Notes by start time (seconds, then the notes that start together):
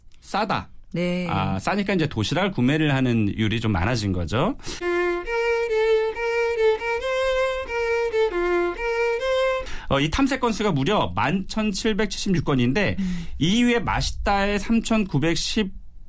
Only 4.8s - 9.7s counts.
4.80 F4
5.25 A#4
5.68 A4
6.14 A#4
6.56 A4
6.79 A#4
7.00 C5
7.67 A#4
8.11 A4
8.31 F4
8.76 A#4
9.19 C5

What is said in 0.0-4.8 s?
싸다. 네. 아, 싸니까 이제 도시락을 구매를 하는 율이 좀 많아진 거죠.